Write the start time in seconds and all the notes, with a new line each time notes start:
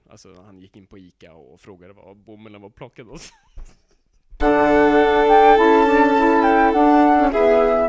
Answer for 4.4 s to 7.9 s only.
4.40 D3 D4 A4 F#5
5.02 D4
5.28 G5
5.56 C#4 E4 A5
5.85 D4
6.16 E4
6.42 G5
6.72 D4 F#5
7.18 C#4
7.32 B3 E4 G#4 E5